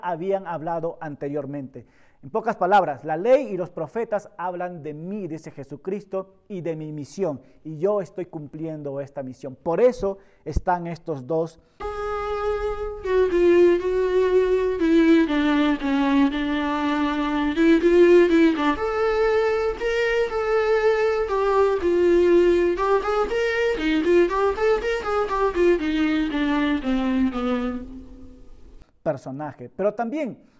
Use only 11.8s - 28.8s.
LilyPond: \new Staff \with { instrumentName = "viola" } { \time 4/4 \tempo 4 = 120 gis'2~ gis'8 fis'8 f'4 | fis'2 e'4 d'4 | cis'4 d'2~ d'8 e'8 | f'4 e'8 d'8 a'2 |
ais'4 a'2 g'4 | f'2 g'8 gis'8 ais'4 | dis'8 f'8 g'8 a'8 ais'8 gis'8 g'8 f'8 | dis'4 d'4 c'4 b4 | }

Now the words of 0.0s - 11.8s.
habían hablado anteriormente. En pocas palabras, la ley y los profetas hablan de mí, dice Jesucristo, y de mi misión. Y yo estoy cumpliendo esta misión. Por eso están estos dos